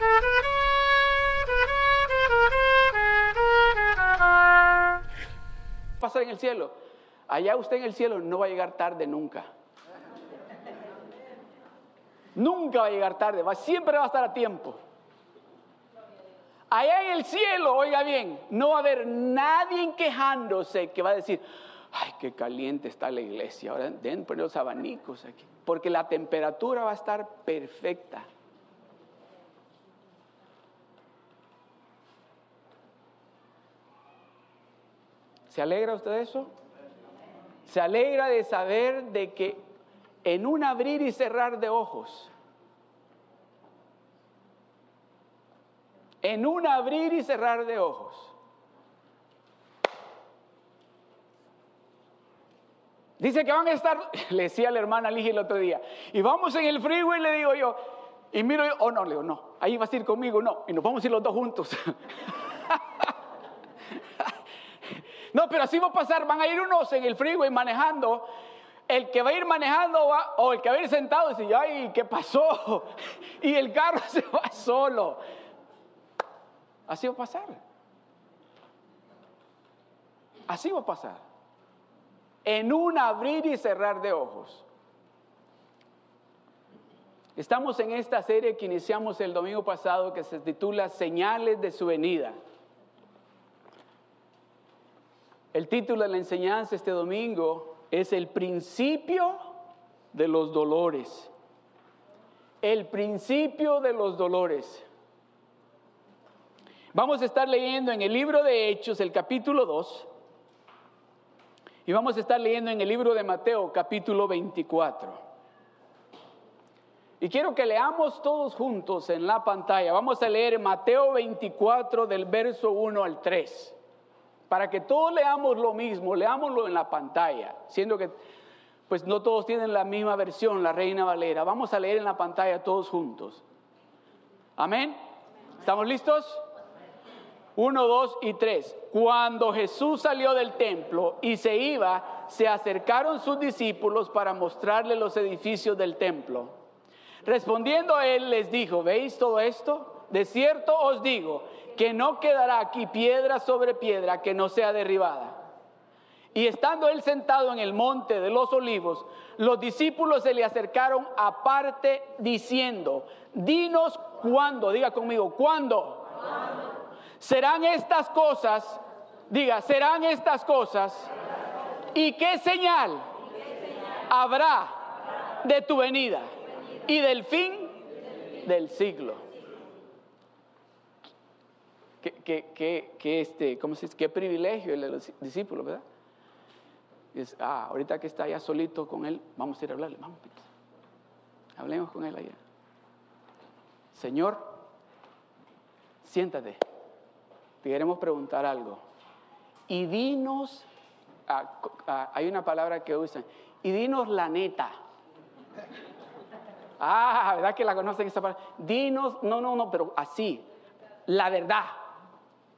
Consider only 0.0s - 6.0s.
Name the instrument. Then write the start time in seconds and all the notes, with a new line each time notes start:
oboe
0.00 A4
0.22 B4
0.42 C#5
1.47 B4
1.66 C#5
2.08 C5
2.29 A#4
2.51 C5
2.92 G#4
3.34 A#4
3.75 G#4
3.96 F#4
4.18 F4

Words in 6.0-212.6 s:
pasar en el cielo? Allá usted en el cielo no va a llegar tarde nunca. Nunca va a llegar tarde, va, siempre va a estar a tiempo. Allá en el cielo, oiga bien, no va a haber nadie quejándose que va a decir, ay, qué caliente está la iglesia, ahora deben poner los abanicos aquí, porque la temperatura va a estar perfecta. ¿Se alegra usted de eso? Se alegra de saber de que en un abrir y cerrar de ojos, en un abrir y cerrar de ojos, Dice que van a estar, le decía la hermana Ligia el otro día, y vamos en el freeway, le digo yo, y miro yo, oh no, le digo, no, ahí vas a ir conmigo, no, y nos vamos a ir los dos juntos. no, pero así va a pasar, van a ir unos en el freeway manejando, el que va a ir manejando va, o el que va a ir sentado dice, ay, ¿qué pasó? y el carro se va solo. Así va a pasar. Así va a pasar en un abrir y cerrar de ojos. Estamos en esta serie que iniciamos el domingo pasado que se titula Señales de su venida. El título de la enseñanza este domingo es El principio de los dolores. El principio de los dolores. Vamos a estar leyendo en el libro de Hechos, el capítulo 2, y vamos a estar leyendo en el libro de Mateo capítulo 24. Y quiero que leamos todos juntos en la pantalla. Vamos a leer Mateo 24 del verso 1 al 3. Para que todos leamos lo mismo, leámoslo en la pantalla, siendo que pues no todos tienen la misma versión, la Reina Valera. Vamos a leer en la pantalla todos juntos. Amén. ¿Estamos listos? Uno, dos y tres. Cuando Jesús salió del templo y se iba, se acercaron sus discípulos para mostrarle los edificios del templo. Respondiendo él les dijo, ¿veis todo esto? De cierto os digo que no quedará aquí piedra sobre piedra que no sea derribada. Y estando él sentado en el monte de los olivos, los discípulos se le acercaron aparte diciendo, dinos cuándo, diga conmigo, ¿cuándo? ¿Cuándo? serán estas cosas, diga, serán estas cosas, ¿y qué señal habrá de tu venida y del fin del siglo? Qué, este, ¿cómo se dice? qué privilegio el de los discípulos, ¿verdad? ah, ahorita que está allá solito con él, vamos a ir a hablarle, vamos, hablemos con él allá. Señor, siéntate, te queremos preguntar algo. Y dinos, ah, ah, hay una palabra que usan, y dinos la neta. Ah, ¿verdad que la conocen esa palabra? Dinos, no, no, no, pero así, la verdad.